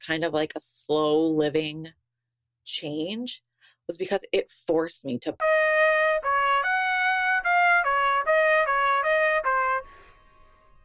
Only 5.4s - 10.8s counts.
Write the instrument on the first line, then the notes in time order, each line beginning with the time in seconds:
trumpet
5.40 D#5
6.23 C#5
6.63 F#5
7.44 F5
7.84 C#5
8.26 D#5
8.65 C#5
9.03 D#5
9.44 C5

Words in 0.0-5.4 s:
kind of like a slow living change was because it forced me to